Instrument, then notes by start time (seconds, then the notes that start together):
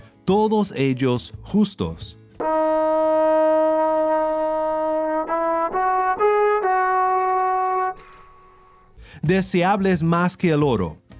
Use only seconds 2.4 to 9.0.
trombone
2.40 D#4
5.27 E4
5.73 F#4
6.19 G#4
6.62 F#4